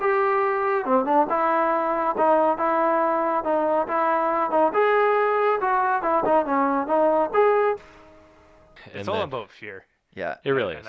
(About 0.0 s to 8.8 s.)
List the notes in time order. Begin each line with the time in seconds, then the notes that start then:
0.00 G4
0.85 C4
1.05 D4
1.29 E4
2.17 D#4
2.57 E4
3.44 D#4
3.87 E4
4.50 D#4
4.73 G#4
5.60 F#4
6.02 E4
6.25 D#4
6.45 C#4
6.87 D#4
7.33 G#4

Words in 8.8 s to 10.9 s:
it's and all then- about fear. yeah It really is. and.